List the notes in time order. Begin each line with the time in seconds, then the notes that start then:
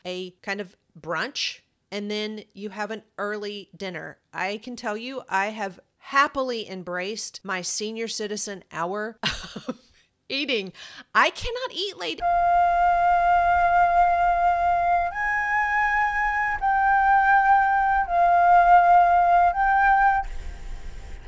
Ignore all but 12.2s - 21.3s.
12.20 F5
15.11 G#5
16.60 G5
18.06 F5
19.52 G5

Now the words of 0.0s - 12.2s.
a kind of brunch and then you have an early dinner. I can tell you, I have happily embraced my senior citizen hour eating. I cannot eat late